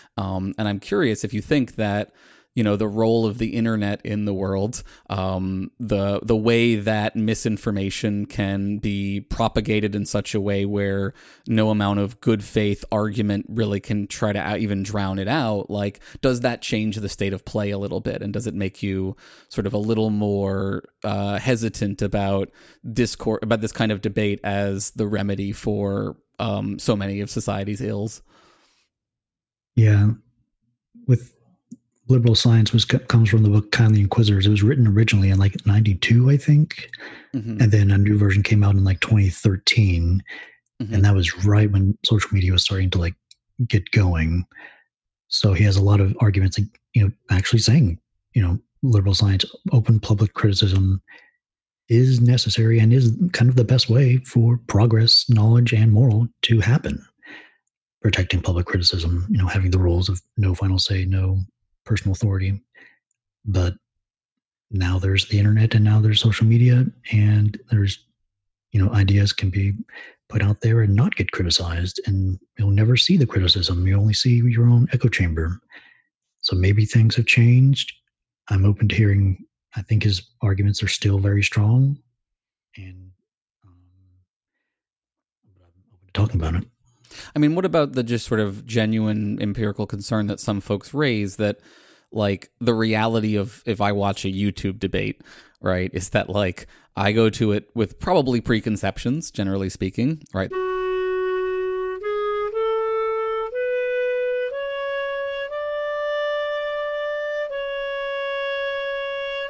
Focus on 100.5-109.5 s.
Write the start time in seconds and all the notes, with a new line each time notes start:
100.50 F#4
102.00 G#4
102.51 A4
103.51 B4
104.50 C#5
105.49 D5
107.50 C#5